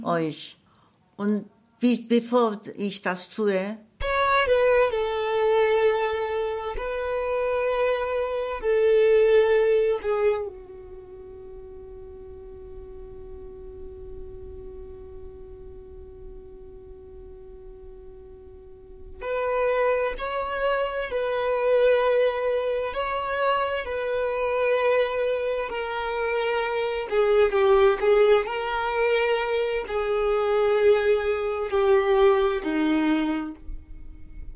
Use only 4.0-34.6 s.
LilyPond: \new Staff \with { instrumentName = "violin" } { \time 4/4 \tempo 4 = 65 cis''8 b'8 a'2 b'4~ | b'4 a'4. gis'8 fis'4~ | fis'1~ | fis'1~ |
fis'8 b'4 cis''4 b'4.~ | b'8 cis''4 b'2 ais'8~ | ais'4 gis'8 g'8 gis'8 ais'4. | gis'2 g'4 dis'4 | }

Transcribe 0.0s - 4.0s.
euch. Und wie, bevor ich das tue,